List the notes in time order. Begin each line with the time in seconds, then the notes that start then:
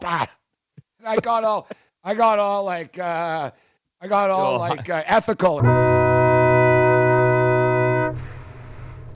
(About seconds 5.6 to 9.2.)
5.60 B2 D#4 F#4 B4